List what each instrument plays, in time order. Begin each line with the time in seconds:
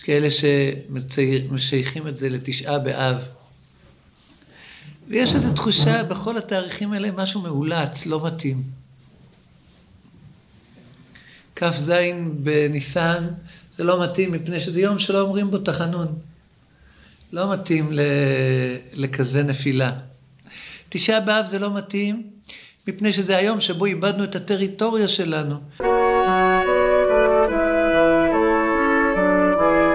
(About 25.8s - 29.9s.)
25.80 bassoon A#3, clarinet F#4, oboe C#5, flute F#5
26.25 bassoon F#3
26.64 bassoon B3, flute D5
27.07 bassoon A3, oboe B4
27.30 oboe A4
27.46 bassoon G#3, clarinet E4, oboe B4, flute E5
27.91 bassoon E3
28.30 bassoon A3, oboe A4, flute C#5
28.73 bassoon C#4
29.14 bassoon F#3, clarinet D4, flute D5
29.55 bassoon E3, clarinet E4, oboe G#4